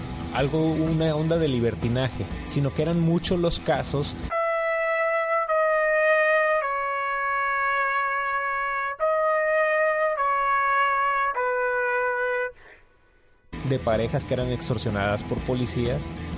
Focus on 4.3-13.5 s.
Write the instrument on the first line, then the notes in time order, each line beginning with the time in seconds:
trumpet
4.30 E5
5.48 D#5
6.61 C#5
8.99 D#5
10.17 C#5
11.35 B4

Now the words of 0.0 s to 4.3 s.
algo una onda de libertinaje, sino que eran muchos los casos